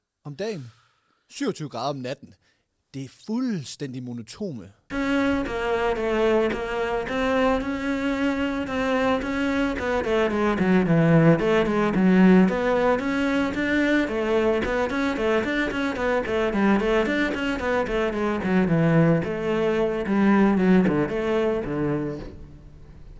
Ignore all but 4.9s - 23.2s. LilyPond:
\new Staff \with { instrumentName = "cello" } { \time 4/4 \tempo 4 = 111 cis'4 ais4 a4 ais4 | c'4 cis'2 c'4 | cis'4 b8 a8 gis8 fis8 e4 | a8 gis8 fis4 b4 cis'4 |
d'4 a4 b8 cis'8 a8 d'8 | cis'8 b8 a8 g8 a8 d'8 cis'8 b8 | a8 gis8 fis8 e4 a4. | g4 fis8 d8 a4 d4 | }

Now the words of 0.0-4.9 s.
om dagen, 27 grader om natten. Det er fuldstændig monotone